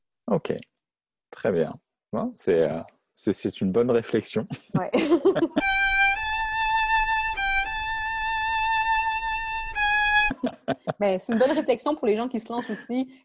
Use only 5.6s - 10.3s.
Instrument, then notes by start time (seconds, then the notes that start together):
violin
5.60 G5
6.15 A5
7.36 G5
7.65 A5
9.74 G#5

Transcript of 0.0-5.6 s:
OK. Très bien. Bon, c'est euh, c'est une bonne réflexion. Ouais.